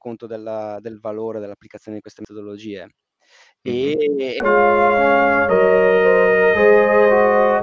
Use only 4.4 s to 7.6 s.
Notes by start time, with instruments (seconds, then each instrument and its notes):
4.40 tuba G#3, trombone F4, horn C#5, trumpet F5
4.97 trombone C#4
5.48 tuba F#3, trombone A#4, trumpet D#5
6.03 horn C5
6.29 horn A#4
6.54 tuba G#3, trombone G#4, horn C5
7.10 trombone F#4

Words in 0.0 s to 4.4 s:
conto della, del valore dell'applicazione di queste metodologie. E mm-hmm.